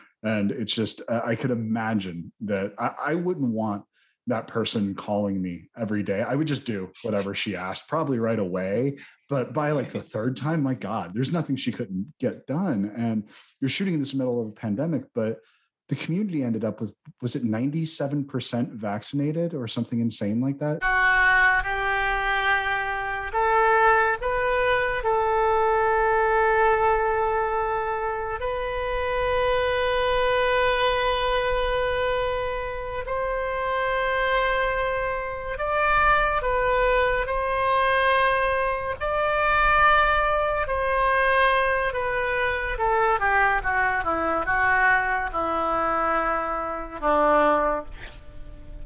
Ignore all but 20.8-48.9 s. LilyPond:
\new Staff \with { instrumentName = "oboe" } { \time 4/4 \tempo 4 = 71 fis'4 g'2 a'4 | b'4 a'2.~ | a'4 b'2.~ | b'2~ b'8 c''4.~ |
c''4. d''4 b'4 c''8~ | c''4. d''2 c''8~ | c''4 b'4 a'8 g'8 fis'8 e'8 | fis'4 e'2 d'4 | }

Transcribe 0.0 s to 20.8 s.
And it's just uh, i could imagine that I wouldn't want that person calling me every day. I would just do whatever she asked probably right away. But by like the third time my god there's nothing she couldn't get done. And you're shooting in this middle of a pandemic but the community ended up with was it 97% vaccinated or something insane like that?